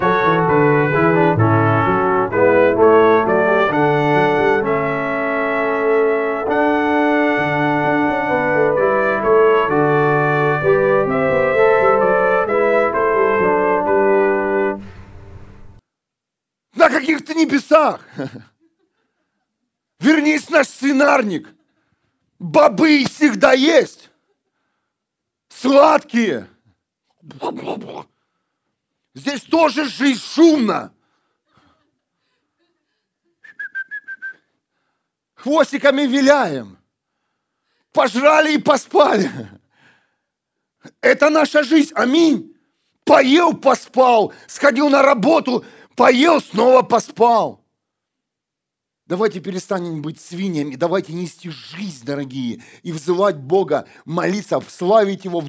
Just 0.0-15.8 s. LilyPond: <<
  \new Staff \with { instrumentName = "trumpet" } { \time 4/4 \tempo 4 = 130 cis''4 b'2 a'4~ | a'4 b'4 cis''4 d''4 | fis''2 e''2~ | e''2 fis''2~ |
fis''2. d''4 | cis''4 d''2. | e''2 d''4 e''4 | c''2 b'2 | }
  \new Staff \with { instrumentName = "horn" } { \time 4/4 a'2 gis'4 e'4 | fis'4 e'2 fis'8 g'8 | a'1~ | a'1~ |
a'2 b'2 | a'2. b'4 | c''2. b'4 | a'2 g'2 | }
  \new Staff \with { instrumentName = "trombone" } { \time 4/4 fis'2 e'8 d'8 cis'4~ | cis'4 b4 a2 | d'2 cis'2~ | cis'2 d'2~ |
d'2. e'4~ | e'4 fis'2 g'4~ | g'4 a'2 e'4~ | e'4 d'2. | }
  \new Staff \with { instrumentName = "tuba" } { \time 4/4 fis8 e8 d4 e4 a,4 | fis4 gis4 a4 fis4 | d4 fis8 g8 a2~ | a2 d'2 |
d4 d'8 cis'8 b8 a8 g4 | a4 d2 g4 | c'8 b8 a8 g8 fis4 gis4 | a8 g8 fis4 g2 | }
>>